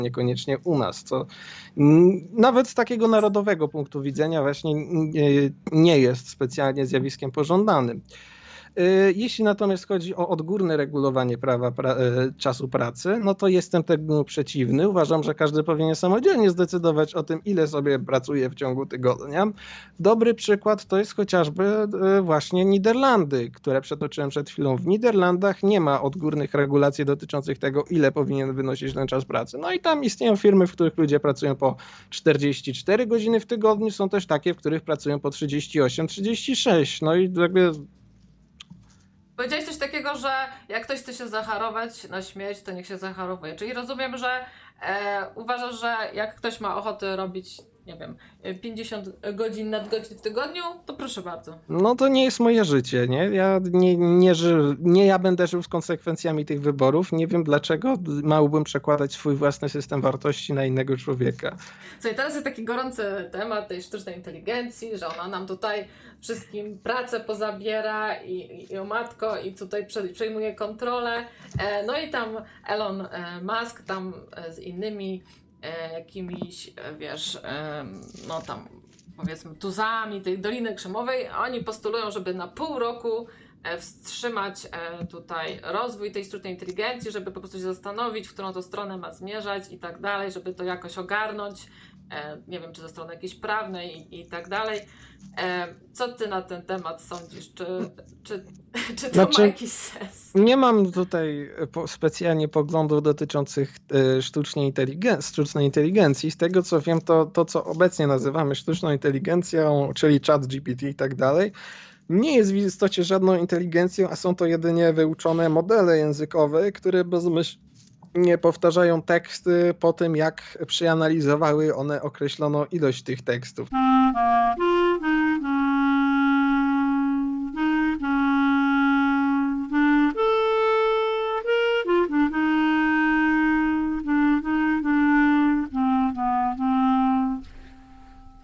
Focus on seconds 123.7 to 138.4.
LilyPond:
\new Staff \with { instrumentName = "clarinet" } { \time 4/4 \tempo 4 = 140 c'4 ais4 f'4 dis'4 | cis'1~ | cis'4 dis'4 cis'2~ | cis'2 d'4 a'4~ |
a'2 ais'4 f'8 d'8 | dis'1 | d'4 dis'4 d'2 | c'4 b4 c'2 | }